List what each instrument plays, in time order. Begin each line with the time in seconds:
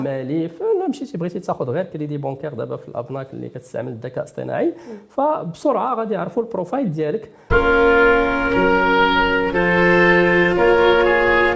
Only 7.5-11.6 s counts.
7.50 tuba A#3, cello C#4, oboe F4, clarinet A#4
8.52 tuba F#3, oboe A#4
9.52 tuba F3, cello F4, oboe A4, clarinet C5
10.56 tuba A#3, oboe A#4, clarinet C#5
11.04 oboe G#4